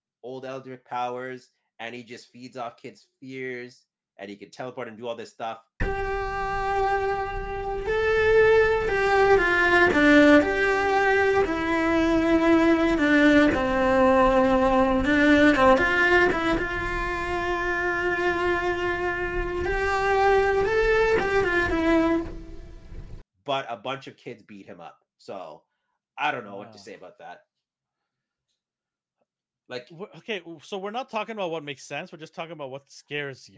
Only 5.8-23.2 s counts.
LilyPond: \new Staff \with { instrumentName = "cello" } { \time 4/4 \tempo 4 = 117 g'1 | a'2 g'4 f'4 | d'4 g'2 e'4~ | e'2 d'4 c'4~ |
c'2 d'4 c'8 f'8~ | f'8 e'8 f'2.~ | f'2. g'4~ | g'4 a'4 g'8 f'8 e'4 | }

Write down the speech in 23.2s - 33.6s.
But a bunch of kids beat him up. So I don't know what to say about that. Like Okay, so we're not talking about what makes sense. We're just talking about what scares you.